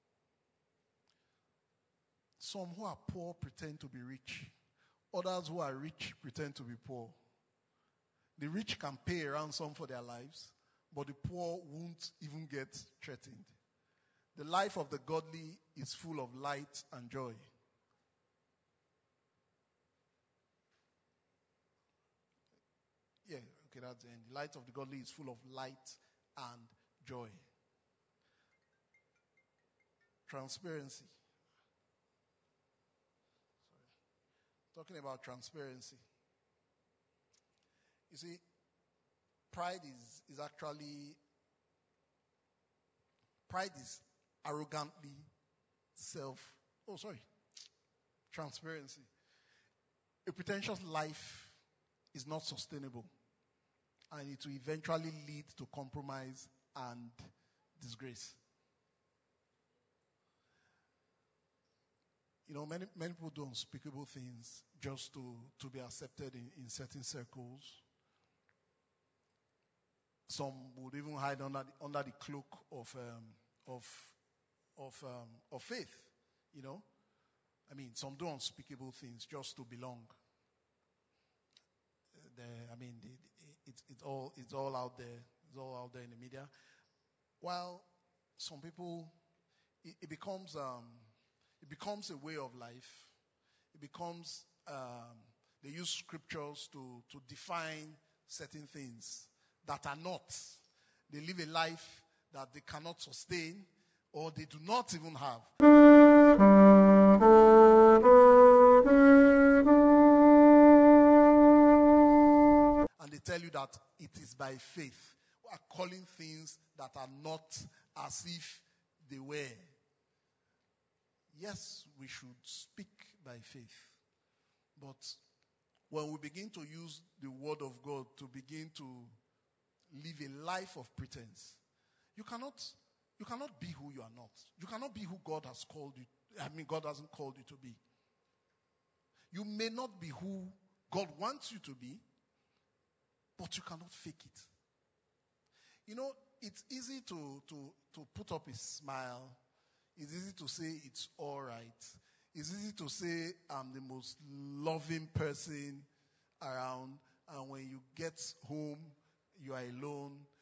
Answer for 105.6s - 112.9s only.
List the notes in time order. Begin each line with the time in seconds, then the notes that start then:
105.60 D4
106.37 G3
107.19 A3
108.01 B3
108.84 C#4
109.64 D4